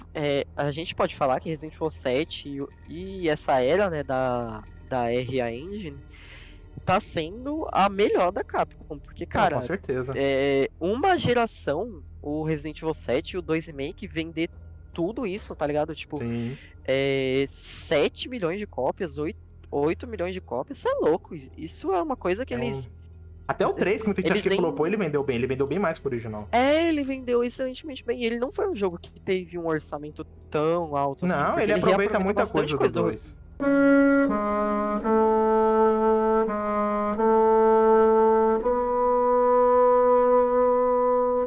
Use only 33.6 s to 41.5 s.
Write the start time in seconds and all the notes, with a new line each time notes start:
33.60 C#4
34.28 G#3
35.03 A3
36.46 G#3
37.16 A3
38.61 B3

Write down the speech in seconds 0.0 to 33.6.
é, a gente pode falar que Resident Evil 7 e, e essa era né, da, da RA Engine tá sendo a melhor da Capcom. Porque, Não, cara, com certeza. é, uma geração, o Resident Evil 7 e o 2 Remake vender tudo isso, tá ligado? Tipo, Sim. é, 7 milhões de cópias, 8, 8 milhões de cópias, isso é louco. Isso é uma coisa que É eles. Até o 3, que muita gente acha que nem- falou, pô, ele vendeu bem, ele vendeu bem mais que o original. É, ele vendeu excelentemente bem. Ele não foi um jogo que teve um orçamento tão alto assim. Não, ele aproveita muita coisa do do- 2.